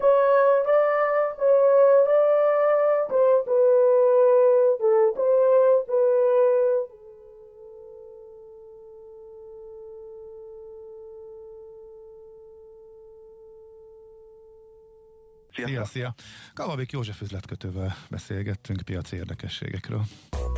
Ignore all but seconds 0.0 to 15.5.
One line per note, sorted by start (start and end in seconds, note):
0.00 0.65 C#5
0.65 1.34 D5
1.38 2.06 C#5
2.06 3.09 D5
3.10 3.44 C5
3.46 4.80 B4
4.80 5.14 A4
5.15 5.84 C5
5.87 6.89 B4
6.89 15.50 A4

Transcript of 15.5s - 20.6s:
szia! szia. Kalabik József üzletkötővel beszélgettünk piaci érdekességekről.